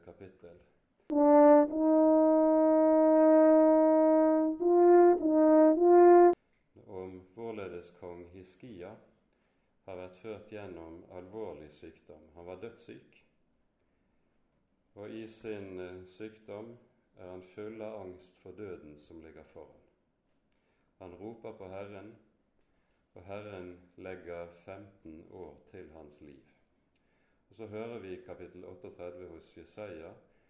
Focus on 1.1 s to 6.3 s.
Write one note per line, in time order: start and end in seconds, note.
1.10 1.68 D4
1.70 4.58 D#4
4.60 5.18 F4
5.20 5.76 D#4
5.76 6.33 F4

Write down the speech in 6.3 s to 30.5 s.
om hvorledes kong Hiskia har vært ført gjennom alvorlig sykdom. Han var dødssyk, og i sin eh, sykdom er han full av angst for døden som ligger foran. Han roper på Herren, og Herren legger 15 år til hans liv. Og Så hører vi i kapittel 38 hos Jesaja